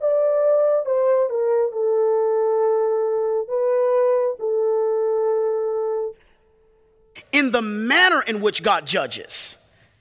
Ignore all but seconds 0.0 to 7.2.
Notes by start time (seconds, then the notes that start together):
0.00 D5
0.85 C5
1.29 A#4
1.72 A4
3.48 B4
4.39 A4